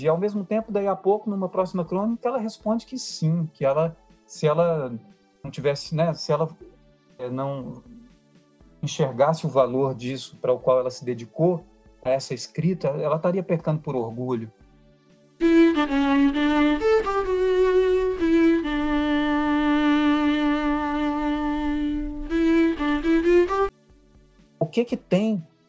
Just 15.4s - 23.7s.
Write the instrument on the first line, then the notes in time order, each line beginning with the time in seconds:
viola
15.41 E4
15.75 D4
15.87 C#4
16.33 D4
16.80 A4
17.04 G4
17.25 F#4
18.19 E4
18.63 D4
22.29 E4
22.78 D4
23.03 E4
23.24 F4
23.48 G4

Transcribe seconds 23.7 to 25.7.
O que que tem